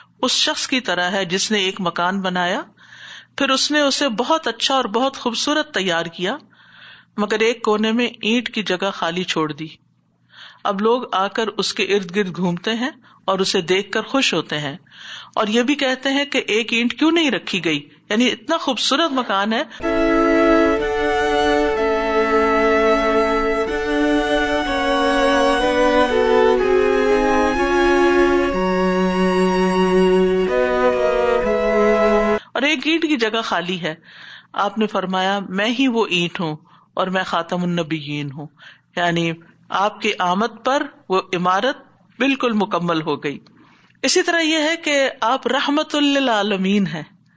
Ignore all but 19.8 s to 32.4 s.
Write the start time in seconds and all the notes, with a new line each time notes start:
19.80 C#4 E4 A4 E5
20.78 D4 F#5
21.73 A3 C#4 E5
23.66 D4 F#5
24.65 A#3 C#4 C#5
25.60 B3 D4 B4
26.09 F#4 A4
26.58 C4 G#4 G#5
27.09 D#4
27.54 C#4 F4 C#5
28.51 F#3 F#4 A#5
30.47 B3 B4 D#5
30.93 A#3
31.43 G#3 G#4 E5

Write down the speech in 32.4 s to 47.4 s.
اور ایک اینٹ کی جگہ خالی ہے۔ آپ نے فرمایا، میں ہی وہ اینٹ ہوں۔ اور میں خاتم النبیین ہوں۔ یعنی آپ کی آمد پر وہ عمارت بالکل مکمل ہو گئی۔ اسی طرح یہ ہے کہ آپ رحمت للعالمین ہیں۔